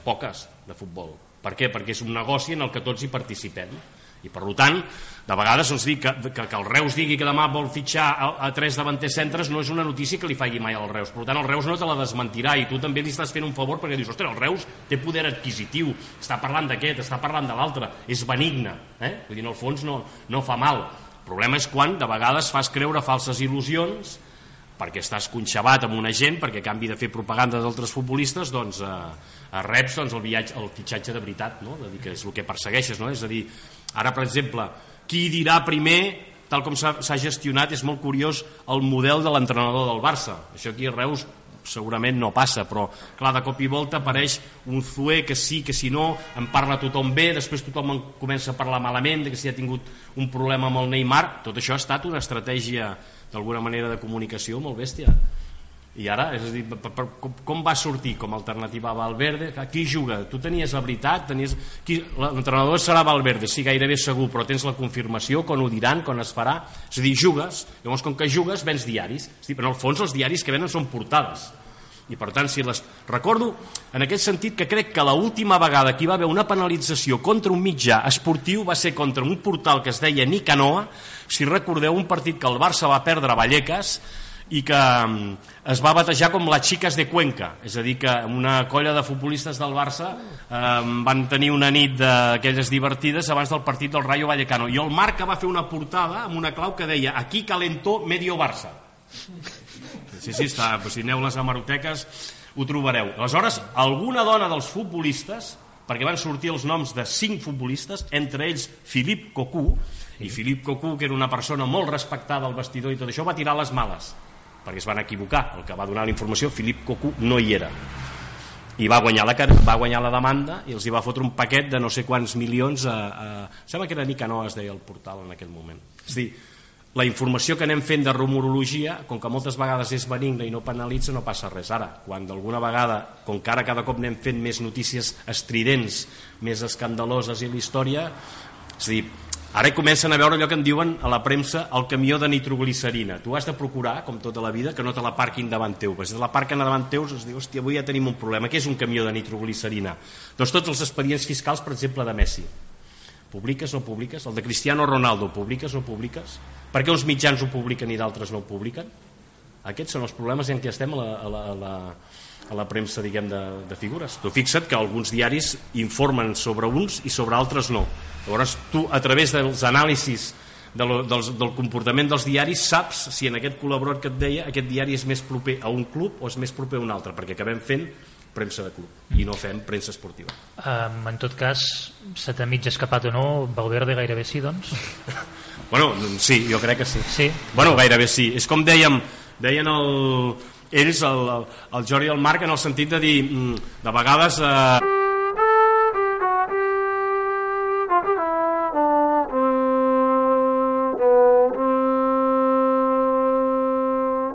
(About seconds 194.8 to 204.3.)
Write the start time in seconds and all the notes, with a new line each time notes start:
194.80 G4
195.36 A4
195.93 G4
196.20 F#4
196.48 G4
197.89 F4
198.03 G4
198.17 E4
198.73 D4
199.29 C4
200.97 B3
201.54 C4